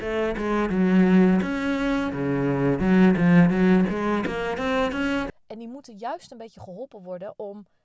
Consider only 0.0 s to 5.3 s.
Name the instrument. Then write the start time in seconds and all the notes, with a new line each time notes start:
cello
0.00 A3
0.37 G#3
0.69 F#3
1.41 C#4
2.12 C#3
2.79 F#3
3.16 F3
3.49 F#3
3.89 G#3
4.26 A#3
4.57 C4
4.92 C#4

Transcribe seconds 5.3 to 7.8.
En die moeten juist een beetje geholpen worden om